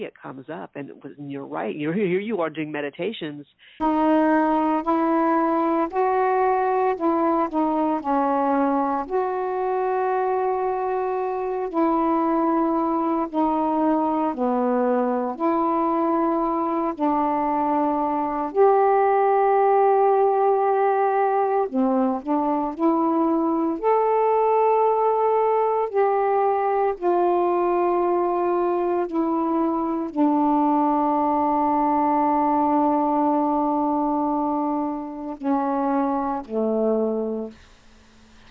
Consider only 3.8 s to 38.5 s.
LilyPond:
\new Staff \with { instrumentName = "saxophone" } { \time 4/4 \tempo 4 = 57 dis'4 e'4 fis'4 e'8 dis'8 | cis'4 fis'2~ fis'8 e'8~ | e'4 dis'4 b4 e'4~ | e'8 d'4. g'2~ |
g'4 c'8 d'8 e'4 a'4~ | a'4 g'4 f'2 | e'4 d'2.~ | d'2 cis'4 a4 | }